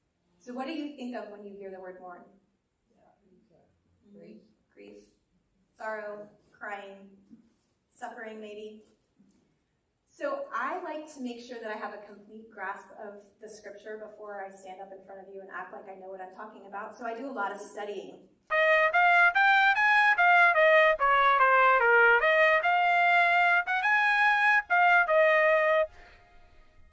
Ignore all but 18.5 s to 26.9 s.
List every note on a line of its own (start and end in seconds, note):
18.50 18.91 D#5
18.92 19.33 F5
19.34 19.75 G5
19.75 20.16 G#5
20.17 20.54 F5
20.54 20.95 D#5
20.99 21.39 C#5
21.39 21.80 C5
21.80 22.20 A#4
22.20 22.61 D#5
22.62 23.65 F5
23.66 23.82 F#5
23.82 24.64 G#5
24.69 25.07 F5
25.07 25.89 D#5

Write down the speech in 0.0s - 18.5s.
So what do you think of when you hear the word mourn? Grief. Grief. Sorrow, crying, suffering maybe. So I like to make sure that I have a complete grasp of the scripture before I stand up in front of you and act like I know what I'm talking about. So I do a lot of studying.